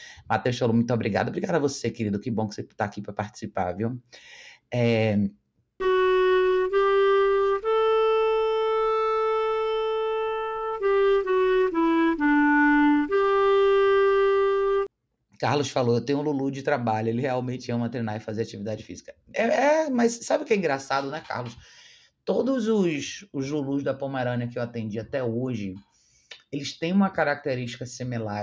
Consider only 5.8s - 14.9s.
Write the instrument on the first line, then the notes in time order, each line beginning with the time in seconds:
clarinet
5.80 F#4
6.70 G4
7.62 A4
10.80 G4
11.23 F#4
11.71 E4
12.16 D4
13.08 G4